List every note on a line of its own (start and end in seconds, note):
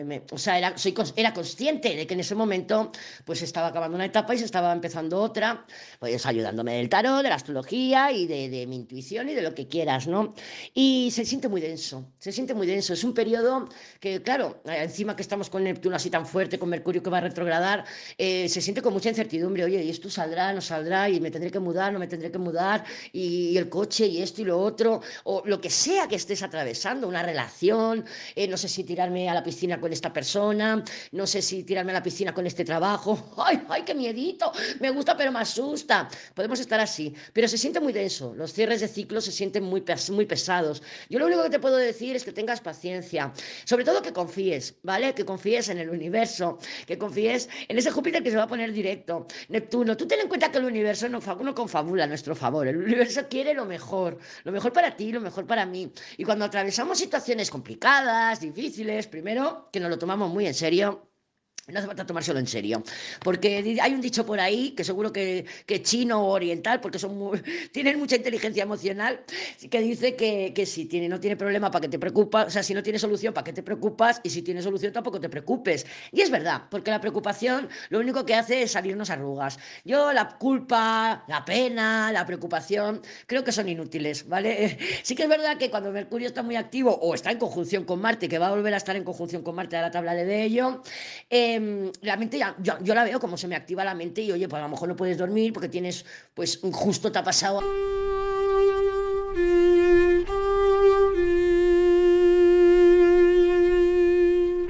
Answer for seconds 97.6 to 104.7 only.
97.60 99.35 G4
99.35 100.23 F4
100.27 101.14 G4
101.14 104.67 F4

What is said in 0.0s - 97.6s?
o sea, era, soy, era consciente de que en ese momento pues estaba acabando una etapa y se estaba empezando otra, pues ayudándome del tarot, de la astrología y de, de mi intuición y de lo que quieras, ¿no? Y se siente muy denso, se siente muy denso, es un periodo que, claro, encima que estamos con Neptuno así tan fuerte, con Mercurio que va a retrogradar, eh, se siente con mucha incertidumbre, oye, ¿y esto saldrá, no saldrá? Y me tendré que no me tendré que mudar, y, el coche, y esto y lo otro, o lo que sea que estés atravesando, una relación, eh, no sé si tirarme a la piscina con esta persona, no sé si tirarme a la piscina con este trabajo, ay, ay, qué miedito, me gusta pero me asusta, podemos estar así, pero se siente muy denso, los cierres de ciclo se sienten muy, muy pesados. Yo lo único que te puedo decir es que tengas paciencia, sobre todo que confíes, ¿vale? Que confíes en el universo, que confíes en ese Júpiter que se va a poner directo, Neptuno, tú ten en cuenta que el universo no, no confabula a nuestro favor, el universo quiere lo mejor, lo mejor para ti, lo mejor para mí, y cuando atravesamos situaciones complicadas, difíciles, primero que nos lo tomamos muy en serio, no hace falta tomárselo en serio, porque hay un dicho por ahí, que seguro que, que chino o oriental, porque son tienen mucha inteligencia emocional, que dice que, que si tiene, no tiene problema, ¿para que te preocupas? O sea, si no tiene solución, ¿para qué te preocupas? Y si tiene solución, tampoco te preocupes. Y es verdad, porque la preocupación lo único que hace es salirnos arrugas. Yo la culpa, la pena, la preocupación, creo que son inútiles, ¿vale? Sí que es verdad que cuando Mercurio está muy activo o está en conjunción con Marte, que va a volver a estar en conjunción con Marte, ahora te hablaré de ello, eh, Em, la mente ya, yo, la veo como se me activa la mente y oye, pues a lo mejor no puedes dormir porque tienes, pues justo te ha pasado